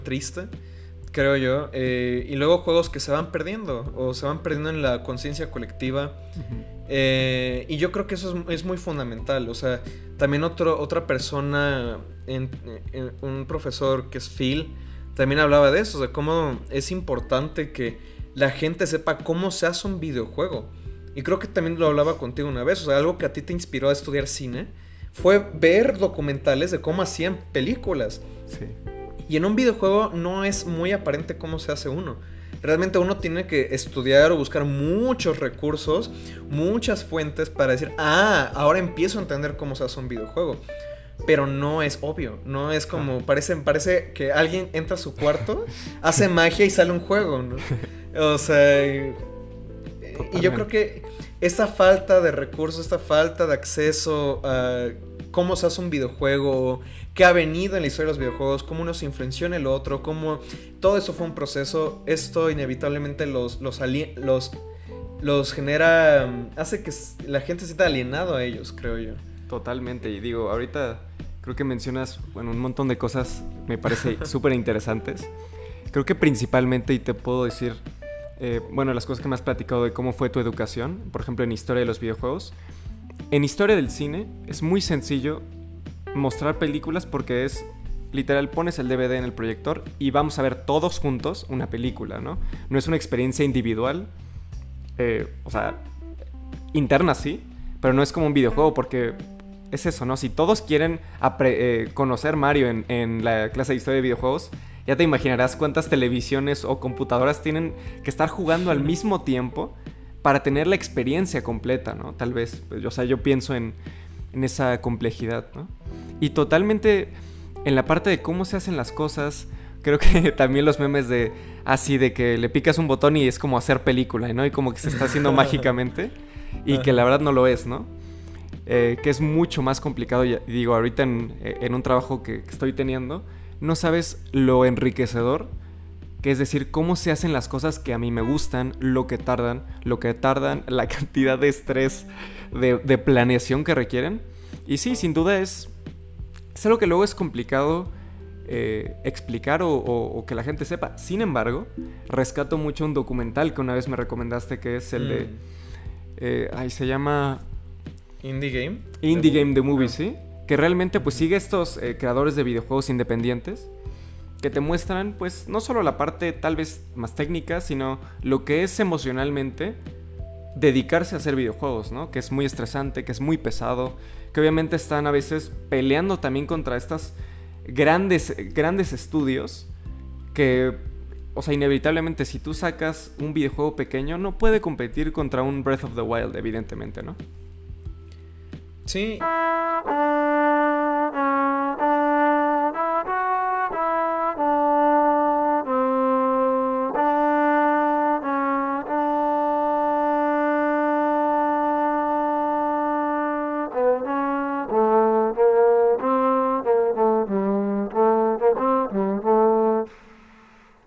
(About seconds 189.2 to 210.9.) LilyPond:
\new Staff \with { instrumentName = "trombone" } { \time 4/4 \tempo 4 = 93 e'4 d'2 cis'4 | d'4. e'8 fis'4 e'4 | d'2 c'2 | d'2 cis'4 d'4~ |
d'1~ | d'2~ d'8 b8 cis'4 | a4 ais4 c'4 ais8 a8 | g4 a8. ais16 c'8 g8 a4 | }